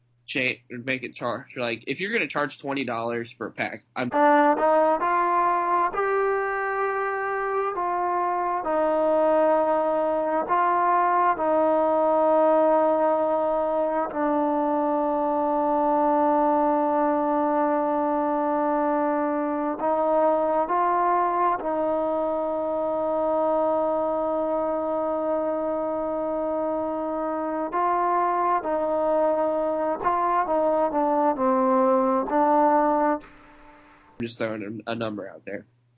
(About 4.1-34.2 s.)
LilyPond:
\new Staff \with { instrumentName = "trombone" } { \time 4/4 \tempo 4 = 66 d'8 dis'8 f'4 g'2 | f'4 dis'2 f'4 | dis'2. d'4~ | d'1~ |
d'4~ d'16 dis'4 f'4 dis'8.~ | dis'1~ | dis'2 f'4 dis'4~ | dis'8 f'8 dis'8 d'8 c'4 d'4 | }